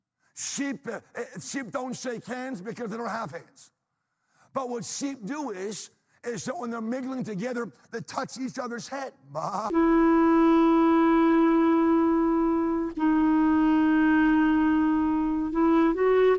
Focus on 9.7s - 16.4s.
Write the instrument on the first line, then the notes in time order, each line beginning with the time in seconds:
clarinet
9.70 E4
12.96 D#4
15.51 E4
15.94 F#4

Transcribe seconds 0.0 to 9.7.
Sheep uh, uh, sheep don't shake hands because they don't have hands. But what sheep do is is that when they're mingling together, they touch each other's head.